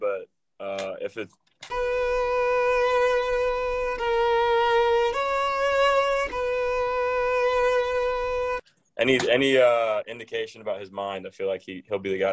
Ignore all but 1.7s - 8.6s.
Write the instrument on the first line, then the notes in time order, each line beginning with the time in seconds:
violin
1.70 B4
3.98 A#4
5.13 C#5
6.31 B4